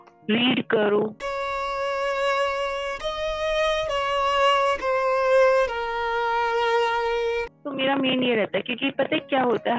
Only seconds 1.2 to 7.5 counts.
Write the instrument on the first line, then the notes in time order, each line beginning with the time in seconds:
violin
1.20 C#5
3.00 D#5
3.89 C#5
4.80 C5
5.67 A#4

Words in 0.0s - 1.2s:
रीड करूँ।